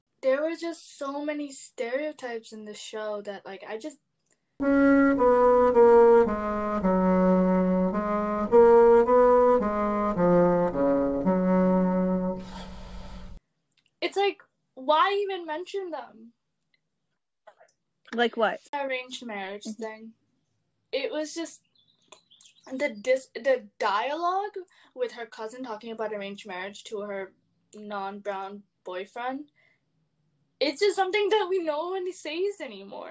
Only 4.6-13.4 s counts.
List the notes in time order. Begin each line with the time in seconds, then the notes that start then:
4.60 C#4
5.17 B3
5.73 A#3
6.25 G#3
6.82 F#3
7.91 G#3
8.50 A#3
9.04 B3
9.59 G#3
10.15 F3
10.71 C#3
11.24 F#3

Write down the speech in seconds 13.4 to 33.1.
it's like why even mention them? Like what? Arranged marriage mm-hmm. thing. It was just the dis the dialogue with her cousin talking about arranged marriage to her non-brown boyfriend. It's just something that we no one says anymore.